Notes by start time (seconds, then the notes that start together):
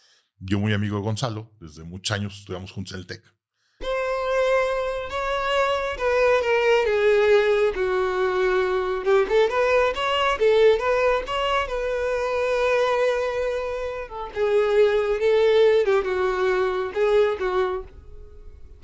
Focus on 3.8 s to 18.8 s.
3.82 C5
5.09 C#5
5.98 B4
6.41 A#4
6.85 G#4
7.75 F#4
9.04 G4
9.28 A4
9.49 B4
9.94 C#5
10.39 A4
10.79 B4
11.26 C#5
11.67 B4
14.08 A4
14.34 G#4
15.19 A4
15.85 G4
16.04 F#4
16.94 G#4
17.39 F#4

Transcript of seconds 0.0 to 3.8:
Yo muy amigo de Gonzalo, desde muchos años estudiamos juntos en el TEC.